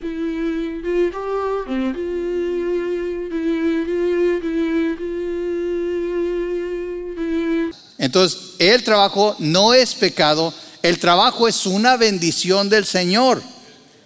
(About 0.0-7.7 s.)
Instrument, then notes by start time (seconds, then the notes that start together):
viola
0.02 E4
0.83 F4
1.12 G4
1.66 C4
1.93 F4
3.31 E4
3.86 F4
4.41 E4
4.98 F4
7.16 E4